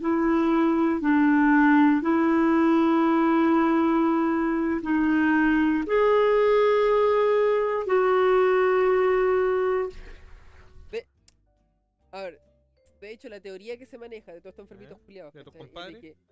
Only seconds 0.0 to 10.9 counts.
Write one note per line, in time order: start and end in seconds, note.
0.00 1.00 E4
1.00 2.01 D4
2.01 4.81 E4
4.82 5.83 D#4
5.86 7.86 G#4
7.86 9.89 F#4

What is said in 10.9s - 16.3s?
Ve- A ver, de hecho, la teoría que se maneja de todos estos enfermitos culiados, de de que